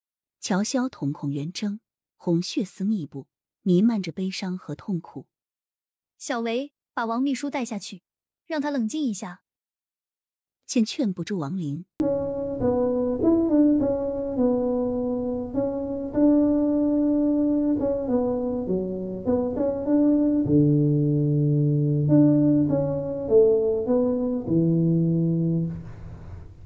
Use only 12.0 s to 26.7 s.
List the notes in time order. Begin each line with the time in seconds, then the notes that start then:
12.00 C#4
12.60 B3
13.22 E4
13.49 D4
13.80 C#4
14.37 B3
15.53 C#4
16.13 D4
17.79 C#4
18.08 B3
18.67 F#3
19.25 B3
19.56 C#4
19.85 D4
20.45 D3
22.08 D4
22.69 C#4
23.28 A3
23.86 B3
24.47 E3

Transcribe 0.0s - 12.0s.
乔潇瞳孔圆睁，红血丝密布，弥漫着悲伤和痛苦。小维，把王秘书带下去，让他冷静一下。见劝不住王林，